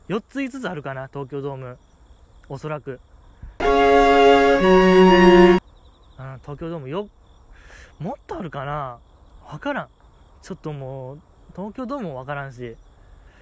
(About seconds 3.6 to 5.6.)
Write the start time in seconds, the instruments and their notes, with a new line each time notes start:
3.60 cello C#4, viola G#4, violin C#5 F5
4.60 cello F#3, viola F#4, violin A#5
5.08 viola F4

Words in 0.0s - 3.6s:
4つ5つあるかな、東京ドーム。おそらく。